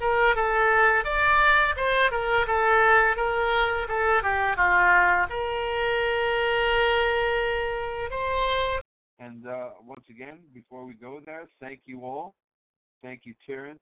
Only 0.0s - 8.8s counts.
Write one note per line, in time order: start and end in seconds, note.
0.00 0.35 A#4
0.35 1.04 A4
1.04 1.75 D5
1.76 2.11 C5
2.11 2.46 A#4
2.47 3.16 A4
3.16 3.87 A#4
3.88 4.23 A4
4.23 4.56 G4
4.56 5.27 F4
5.29 8.10 A#4
8.10 8.81 C5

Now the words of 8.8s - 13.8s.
And uh, once again, before we go there, thank you all Thank you, Taryn.